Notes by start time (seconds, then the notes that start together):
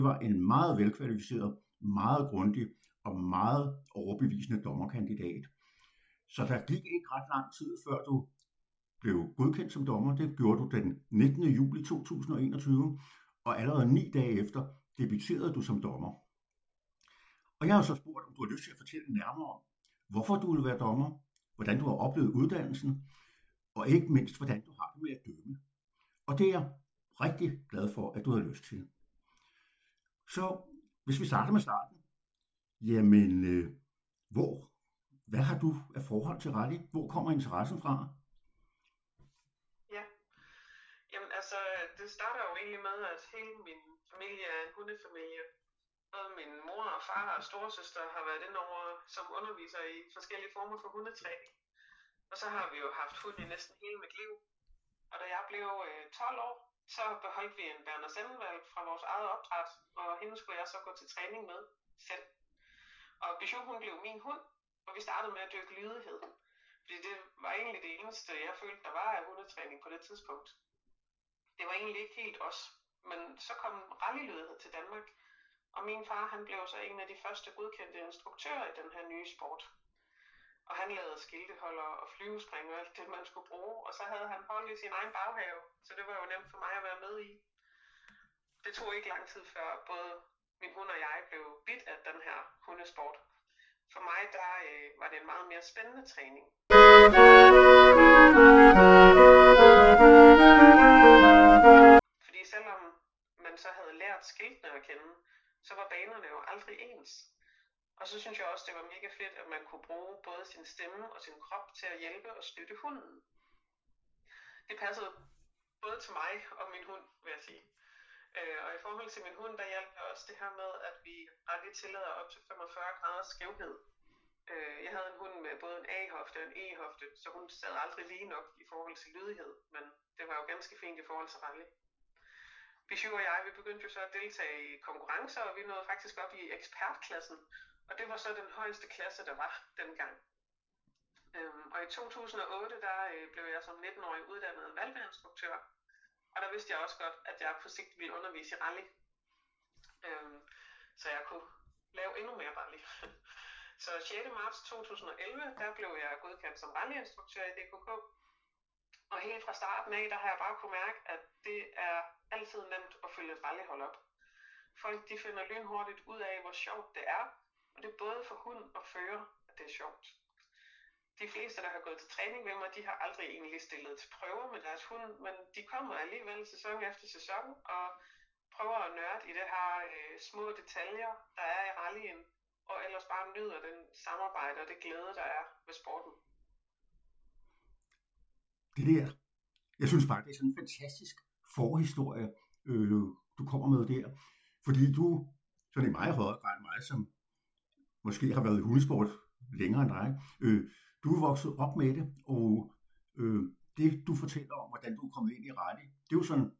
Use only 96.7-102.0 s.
96.70 G#3 G#4 B4 D#5
97.11 A#3 F#4 C#5 F#5
97.48 B3 D#5
97.54 B4
97.91 E4 G#4 C#5
98.13 D#4
98.31 A#3 C#4 F#4 F#5
98.56 G#4
98.73 F#3 F#4 A#4
99.13 B3 B4 D#5
99.55 A#3 G#4 F5
99.76 G#3
99.97 A#3 D4 A#4
100.36 D#4 G5
100.56 D4
100.77 C4 C5
101.01 A#3
101.19 G#3 F5
101.61 A#3 C#4 A#4
101.81 G#4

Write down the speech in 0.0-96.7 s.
var en meget velkvalificeret, meget grundig og meget overbevisende dommerkandidat. Så der gik ikke ret lang tid, før du blev godkendt som dommer. Det gjorde du den 19. juli 2021, og allerede ni dage efter debuterede du som dommer. Og jeg har så spurgt, om du har lyst til at fortælle nærmere om, hvorfor du vil være dommer, hvordan du har oplevet uddannelsen, og ikke mindst, hvordan du har det med at dømme. Og det er jeg rigtig glad for, at du har lyst til. Så hvis vi starter med starten, jamen, øh, hvor, hvad har du af forhold til rally? Hvor kommer interessen fra? Ja, jamen altså, det starter jo egentlig med, at hele min familie er en hundefamilie. Både min mor og far og storesøster har været inde over som underviser i forskellige former for hundetræning. Og så har vi jo haft hund i næsten hele mit liv. Og da jeg blev øh, 12 år, så beholdt vi en Berner Sendenvalg fra vores eget opdræt, og hende skulle jeg så gå til træning med selv. Og Bijou, hun blev min hund, og vi startede med at dyrke lydighed. Fordi det var egentlig det eneste, jeg følte, der var af hundetræning på det tidspunkt. Det var egentlig ikke helt os. Men så kom rallylydighed til Danmark, og min far han blev så en af de første godkendte instruktører i den her nye sport. Og han lavede skilteholder og flyvespring og alt det, man skulle bruge. Og så havde han hold i sin egen baghave, så det var jo nemt for mig at være med i. Det tog ikke lang tid før både min hund og jeg blev bit af den her hundesport. For mig der øh, var det en meget mere spændende træning.